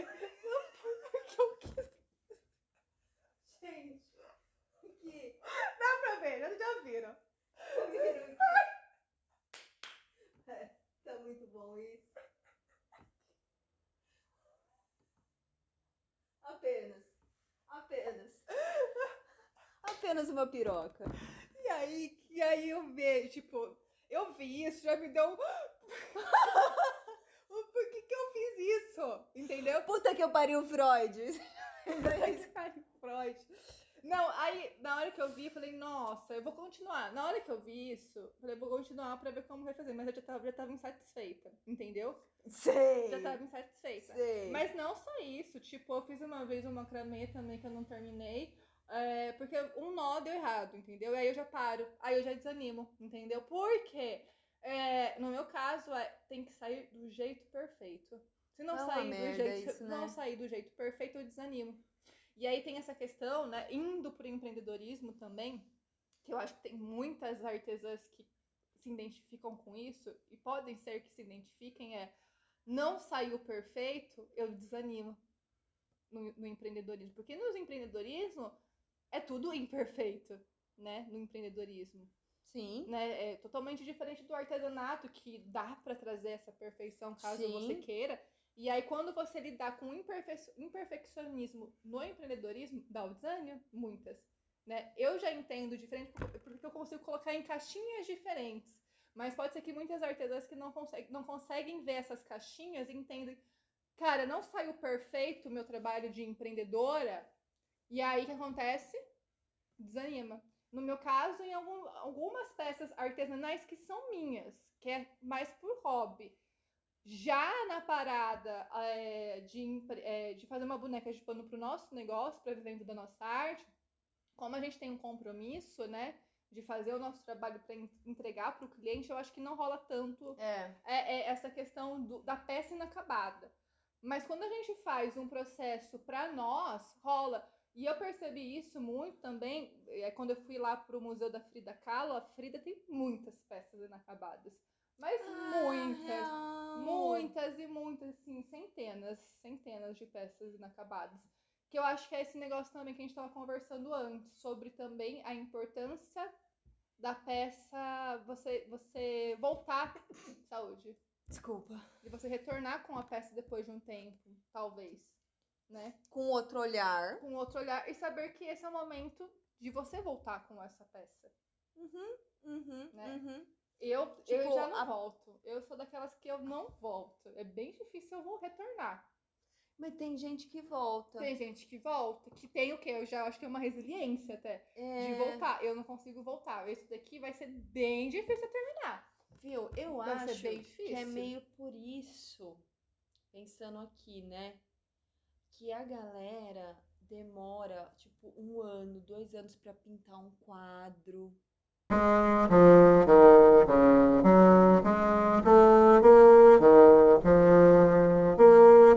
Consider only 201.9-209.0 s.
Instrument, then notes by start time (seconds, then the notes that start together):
bassoon
201.90 G#3
202.49 F3
203.06 D#3
203.66 C#3
204.23 F#3
204.83 G#3
205.44 A3
206.01 A#3
206.59 D#3
207.23 F3
208.37 A#3